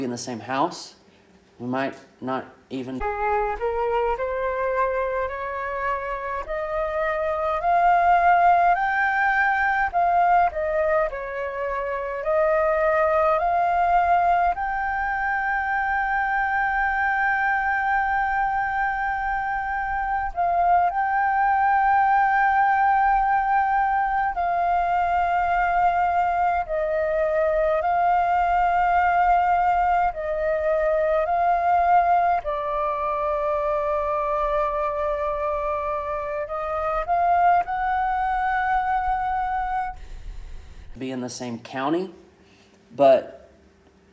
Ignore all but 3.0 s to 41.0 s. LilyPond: \new Staff \with { instrumentName = "flute" } { \time 4/4 \tempo 4 = 52 gis'8 ais'8 c''4 cis''4 dis''4 | f''4 g''4 f''8 dis''8 cis''4 | dis''4 f''4 g''2~ | g''2. f''8 g''8~ |
g''2~ g''8 f''4.~ | f''8 dis''4 f''2 dis''8~ | dis''8 f''4 d''2~ d''8~ | d''4 dis''8 f''8 fis''2 | }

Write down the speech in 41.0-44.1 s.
be in the same county, but